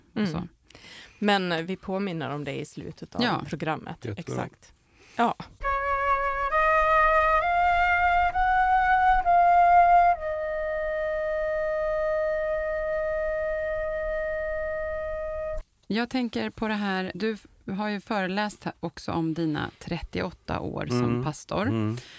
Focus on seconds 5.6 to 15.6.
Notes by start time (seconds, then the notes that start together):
5.62 C#5
6.50 D#5
7.41 F5
8.32 F#5
9.24 F5
10.14 D#5